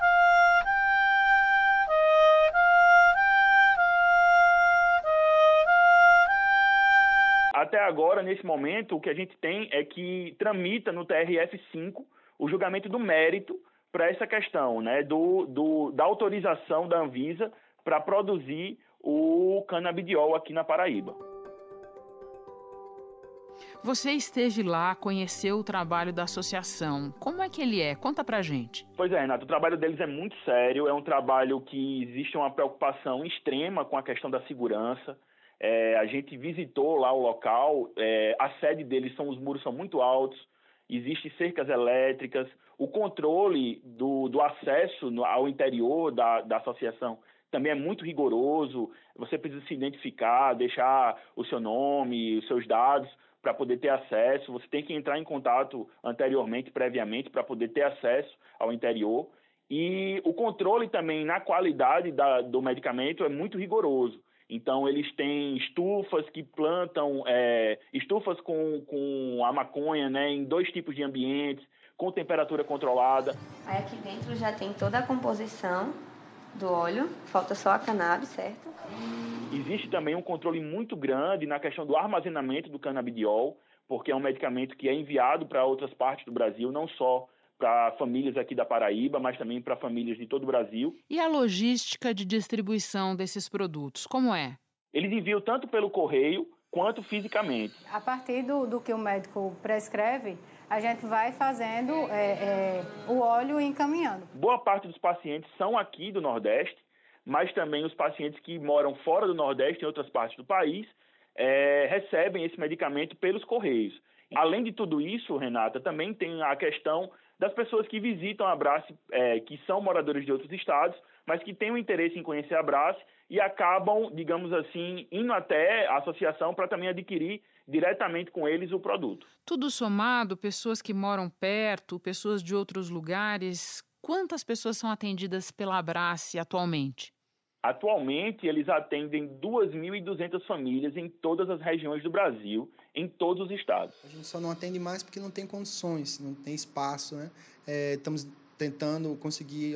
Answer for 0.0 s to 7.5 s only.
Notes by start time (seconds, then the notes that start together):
0.00 F5
0.64 G5
1.87 D#5
2.52 F5
3.14 G5
3.76 F5
5.03 D#5
5.65 F5
6.27 G5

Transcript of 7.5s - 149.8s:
até agora, nesse momento, o que a gente tem é que tramita no TRF5 o julgamento do mérito para essa questão né, do, do, da autorização da Anvisa para produzir o canabidiol aqui na Paraíba. Você esteve lá, conheceu o trabalho da associação. Como é que ele é? Conta pra gente. Pois é, Renato, o trabalho deles é muito sério, é um trabalho que existe uma preocupação extrema com a questão da segurança. É, a gente visitou lá o local, é, a sede deles são os muros são muito altos, existem cercas elétricas, o controle do, do acesso no, ao interior da, da associação também é muito rigoroso. Você precisa se identificar, deixar o seu nome, os seus dados para poder ter acesso. Você tem que entrar em contato anteriormente, previamente, para poder ter acesso ao interior. E o controle também na qualidade da, do medicamento é muito rigoroso. Então, eles têm estufas que plantam, é, estufas com, com a maconha né, em dois tipos de ambientes, com temperatura controlada. Aí aqui dentro já tem toda a composição do óleo, falta só a cannabis, certo? Existe também um controle muito grande na questão do armazenamento do canabidiol, porque é um medicamento que é enviado para outras partes do Brasil, não só para famílias aqui da Paraíba, mas também para famílias de todo o Brasil. E a logística de distribuição desses produtos, como é? Eles enviam tanto pelo correio quanto fisicamente. A partir do, do que o médico prescreve, a gente vai fazendo é, é, o óleo e encaminhando. Boa parte dos pacientes são aqui do Nordeste, mas também os pacientes que moram fora do Nordeste, em outras partes do país, é, recebem esse medicamento pelos correios. Além de tudo isso, Renata, também tem a questão das pessoas que visitam a Brace, é, que são moradores de outros estados, mas que têm o interesse em conhecer a Brace e acabam, digamos assim, indo até a associação para também adquirir diretamente com eles o produto. Tudo somado, pessoas que moram perto, pessoas de outros lugares, quantas pessoas são atendidas pela Abrace atualmente? Atualmente, eles atendem 2.200 famílias em todas as regiões do Brasil, em todos os estados. A gente só não atende mais porque não tem condições, não tem espaço. Né? É, estamos tentando conseguir